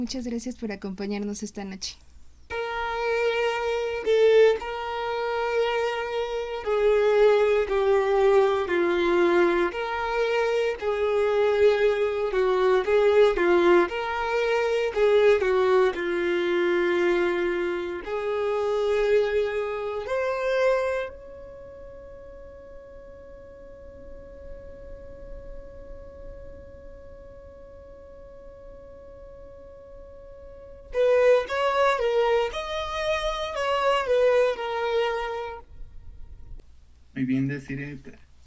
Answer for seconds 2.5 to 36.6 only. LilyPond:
\new Staff \with { instrumentName = "violin" } { \time 4/4 \tempo 4 = 58 ais'4. a'8 ais'2 | gis'4 g'4 f'4 ais'4 | gis'4. fis'8 gis'8 f'8 ais'4 | gis'8 fis'8 f'2 gis'4~ |
gis'4 c''4 cis''2~ | cis''1~ | cis''2.~ cis''8 b'8 | cis''8 ais'8 dis''4 cis''8 b'8 ais'4 | }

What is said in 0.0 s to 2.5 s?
Muchas gracias por acompañarnos esta noche.